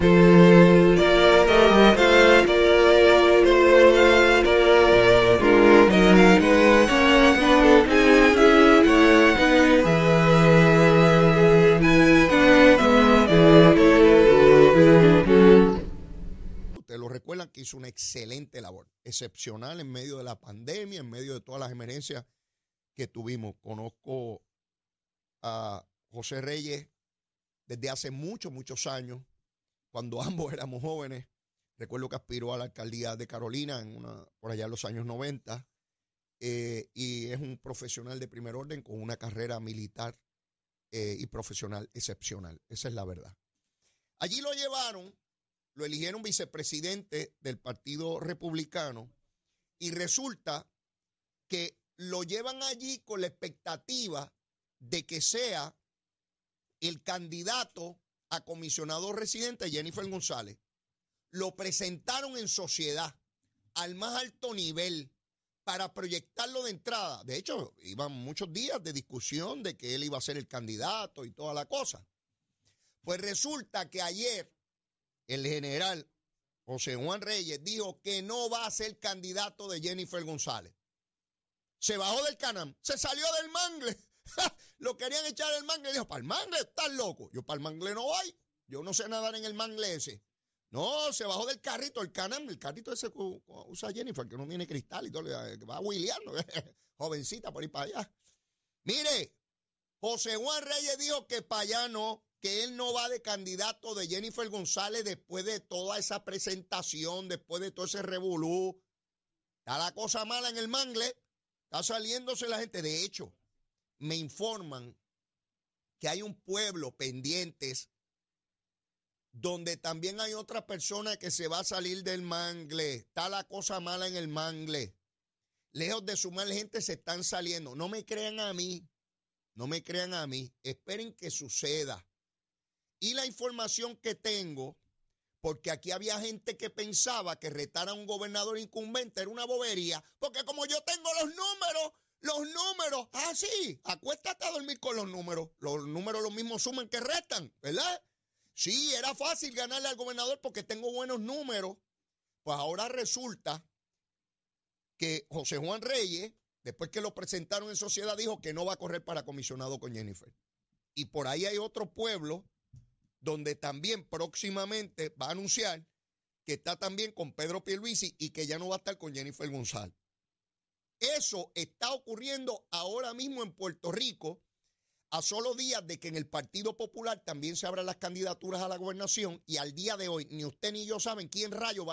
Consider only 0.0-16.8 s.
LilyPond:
<<
  \new Staff \with { instrumentName = "violin" } { \time 4/4 \tempo 4 = 122 c''2 d''4 dis''4 | f''4 d''2 c''4 | f''4 d''2 ais'4 | dis''8 f''8 fis''2. |
gis''4 e''4 fis''2 | e''1 | gis''4 fis''4 e''4 d''4 | cis''8 b'2~ b'8 a'4 | }
  \new Staff \with { instrumentName = "violin" } { \time 4/4 a'2 ais'2 | c''4 ais'2 c''4~ | c''4 ais'2 f'4 | ais'4 b'4 cis''4 b'8 a'8 |
gis'2 cis''4 b'4~ | b'2. gis'4 | b'2. gis'4 | a'2 gis'4 fis'4 | }
  \new Staff \with { instrumentName = "viola" } { \time 4/4 f'2. g'4 | f'1~ | f'2. d'4 | dis'2 cis'4 d'4 |
dis'4 e'2 dis'4 | gis'1 | e'4 d'4 b4 e'4~ | e'4 fis'4 e'8 d'8 cis'4 | }
  \new Staff \with { instrumentName = "cello" } { \time 4/4 f2 ais4 a8 g8 | a4 ais2 a4~ | a4 ais4 ais,4 gis4 | fis4 gis4 ais4 b4 |
c'4 cis'4 a4 b4 | e1~ | e4 b4 gis4 e4 | a4 d4 e4 fis4 | }
>>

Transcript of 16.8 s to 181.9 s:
Ustedes lo recuerdan que hizo una excelente labor, excepcional en medio de la pandemia, en medio de todas las emergencias que tuvimos. Conozco a José Reyes desde hace muchos, muchos años, cuando ambos éramos jóvenes. Recuerdo que aspiró a la alcaldía de Carolina en una, por allá en los años 90 eh, y es un profesional de primer orden con una carrera militar eh, y profesional excepcional. Esa es la verdad. Allí lo llevaron, lo eligieron vicepresidente del Partido Republicano y resulta que lo llevan allí con la expectativa de que sea el candidato a comisionado residente Jennifer González. Lo presentaron en sociedad al más alto nivel para proyectarlo de entrada. De hecho, iban muchos días de discusión de que él iba a ser el candidato y toda la cosa. Pues resulta que ayer el general José Juan Reyes dijo que no va a ser candidato de Jennifer González. Se bajó del canam, se salió del mangle. Lo querían echar el mangle y dijo, para el mangle estás loco. Yo para el mangle no voy. Yo no sé nadar en el mangle ese. No, se bajó del carrito, el canam, el carrito ese que usa Jennifer, que no tiene cristal y todo, que va William, jovencita por ir para allá. Mire, José Juan Reyes dijo que para allá no, que él no va de candidato de Jennifer González después de toda esa presentación, después de todo ese revolú. Está la cosa mala en el mangle, está saliéndose la gente. De hecho, me informan que hay un pueblo pendientes donde también hay otra persona que se va a salir del mangle. Está la cosa mala en el mangle. Lejos de sumar gente se están saliendo. No me crean a mí. No me crean a mí. Esperen que suceda. Y la información que tengo, porque aquí había gente que pensaba que retar a un gobernador incumbente era una bobería, porque como yo tengo los números, los números, ah, sí, acuéstate a dormir con los números. Los números los mismos suman que restan, ¿verdad? Sí, era fácil ganarle al gobernador porque tengo buenos números. Pues ahora resulta que José Juan Reyes, después que lo presentaron en sociedad, dijo que no va a correr para comisionado con Jennifer. Y por ahí hay otro pueblo donde también próximamente va a anunciar que está también con Pedro Pierluisi y que ya no va a estar con Jennifer González. Eso está ocurriendo ahora mismo en Puerto Rico a solo días de que en el Partido Popular también se abran las candidaturas a la gobernación y al día de hoy ni usted ni yo saben quién rayo va